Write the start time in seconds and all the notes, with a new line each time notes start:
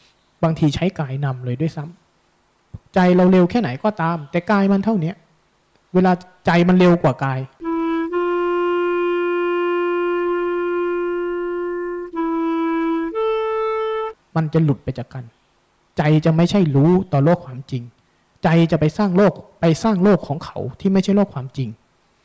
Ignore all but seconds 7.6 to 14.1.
7.60 E4
8.09 F4
12.12 E4
13.11 A4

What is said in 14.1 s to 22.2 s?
มันจะหลุดไปจากกันใจจะไม่ใช่รู้ต่อโลกความจริงใจจะไปสร้างโลกไปสร้างโลกของเขาที่ไม่ใช่โลกความจริง